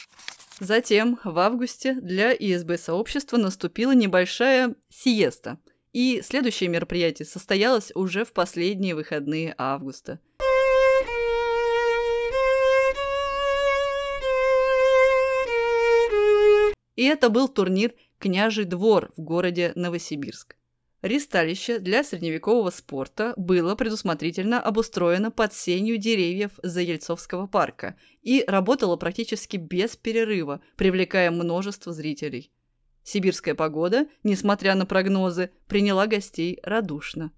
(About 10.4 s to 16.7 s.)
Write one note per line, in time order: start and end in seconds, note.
10.40 11.03 C5
11.06 12.31 A#4
12.31 12.94 C5
12.94 14.21 C#5
14.21 15.46 C5
15.46 16.09 A#4
16.10 16.73 G#4